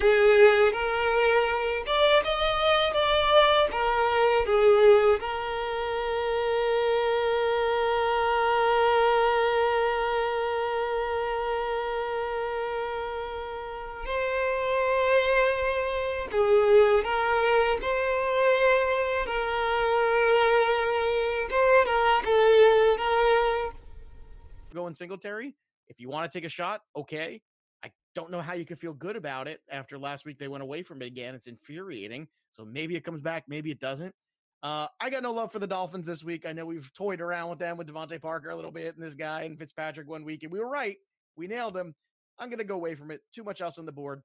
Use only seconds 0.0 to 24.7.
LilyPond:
\new Staff \with { instrumentName = "violin" } { \time 4/4 \tempo 4 = 81 gis'4 ais'4. d''8 dis''4 | d''4 ais'4 gis'4 ais'4~ | ais'1~ | ais'1~ |
ais'2. c''4~ | c''2 gis'4 ais'4 | c''2 ais'2~ | ais'4 c''8 ais'8 a'4 ais'4 | }